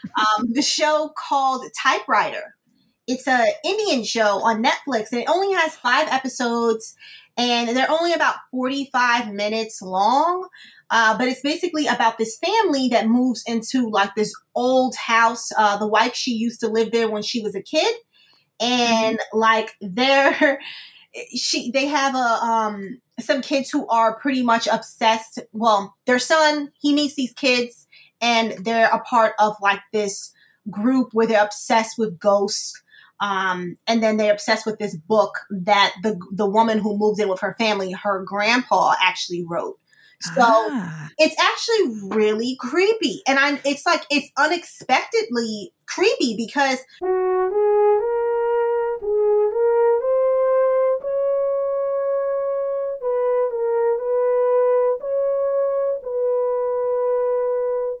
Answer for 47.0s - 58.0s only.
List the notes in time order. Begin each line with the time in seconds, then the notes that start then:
47.01 F#4
47.50 G#4
47.99 A#4
49.01 G#4
49.51 A#4
50.00 C5
51.01 C#5
53.01 B4
53.50 A#4
53.98 B4
55.00 C#5
56.03 B4